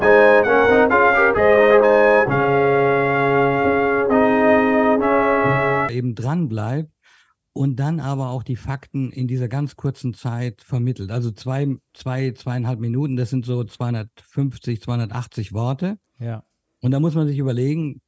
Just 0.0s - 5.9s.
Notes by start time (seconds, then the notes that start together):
0.00 G#3 D#4 C5 G#5
0.43 A#3 C#4 A#4 F#5
0.67 C4 D#4
0.89 C#4 F4 G#4 F5
1.14 G4 A#4
1.34 G#3 G#4 C5 D#5
1.59 D#4
1.70 G#4
1.80 D#4 G#5
2.27 C#3 C#4 G#4 F5
3.63 C#4
4.08 C4 D#4 D#5
4.98 C#4 E5
5.44 C#3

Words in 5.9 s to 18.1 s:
eben dran bleibt und dann aber auch die Fakten in dieser ganz kurzen Zeit vermittelt. Also zwei, zwei, zweieinhalb Minuten, das sind so 250, 280 Worte. ja. Und da muss man sich überlegen,